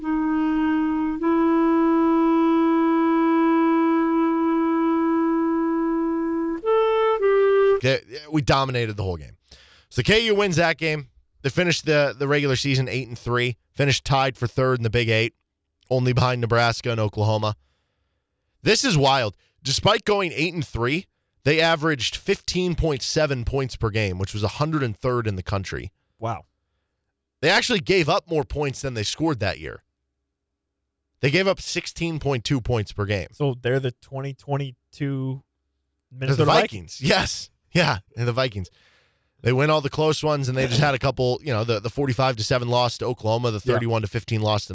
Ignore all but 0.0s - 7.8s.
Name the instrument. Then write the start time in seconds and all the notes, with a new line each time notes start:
clarinet
0.00 D#4
1.18 E4
6.62 A4
7.19 G4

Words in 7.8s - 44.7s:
they, we dominated the whole game. So KU wins that game. They finished the the regular season eight and three. Finished tied for third in the Big Eight, only behind Nebraska and Oklahoma. This is wild. Despite going eight and three, they averaged fifteen point seven points per game, which was 103rd in the country. Wow. They actually gave up more points than they scored that year. They gave up 16.2 points per game. So they're the 2022 Minnesota the Vikings. Yes. Yeah, and the Vikings. They win all the close ones and they just had a couple, you know, the, the 45 to 7 loss to Oklahoma, the 31 to 15 loss to